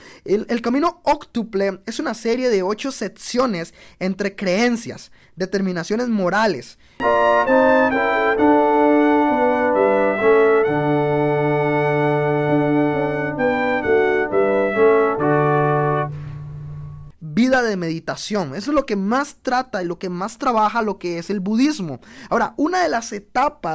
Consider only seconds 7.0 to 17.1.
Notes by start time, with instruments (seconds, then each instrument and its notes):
7.00 tuba A#3, trombone F4, horn D5, trumpet A#5
7.45 tuba C4, trombone D#4, horn C5, trumpet A5
7.90 tuba C#4, trombone E4, horn A#4, trumpet G5
8.13 horn A4
8.36 trombone D4, tuba D4, trumpet F#5
9.28 tuba B3, horn B4
9.74 tuba G3, trumpet E5
10.18 tuba A3, trombone C#4, horn A4
10.63 tuba D3, trombone D4, trumpet F#5
12.48 tuba D4
12.92 tuba C#4
13.37 tuba B3, horn B4, trumpet G5
13.82 tuba A3, horn F#4, trumpet F#5
14.29 tuba G3, horn B4, trumpet E5
14.73 tuba A3, trombone C#4, horn A4
15.17 tuba D3, trombone F#4, trumpet D5